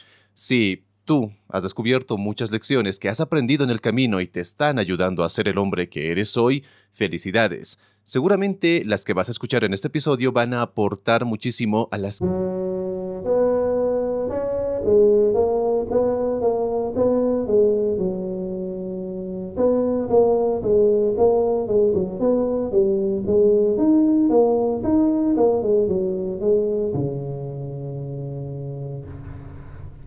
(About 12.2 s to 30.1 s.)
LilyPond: \new Staff \with { instrumentName = "tuba" } { \time 4/4 \tempo 4 = 114 fis2 b2 | cis'4 gis4 ais4 b4 | ais4 b4 gis4 fis4~ | fis2 b4 ais4 |
gis4 ais4 gis8 fis8 b4 | g4 gis4 dis'4 ais4 | dis'4 ais8 gis8 fis4 gis4 | cis1 | }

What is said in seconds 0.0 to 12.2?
Sí, tú has descubierto muchas lecciones que has aprendido en el camino y te están ayudando a ser el hombre que eres hoy, felicidades. Seguramente las que vas a escuchar en este episodio van a aportar muchísimo a las